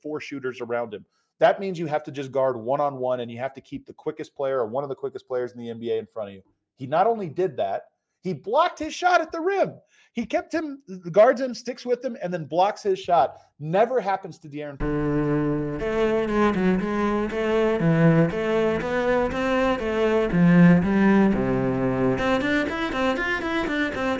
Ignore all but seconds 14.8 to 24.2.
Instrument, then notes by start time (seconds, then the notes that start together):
cello
14.80 D3
15.79 A3
16.28 G#3
16.54 F#3
16.80 G#3
17.30 A3
17.80 E3
18.30 A3
18.81 B3
19.31 C4
19.79 A3
20.32 F3
20.82 G3
21.34 C3
22.18 C4
22.41 D4
22.69 E4
22.92 C4
23.16 F4
23.41 E4
23.67 D4
23.94 C4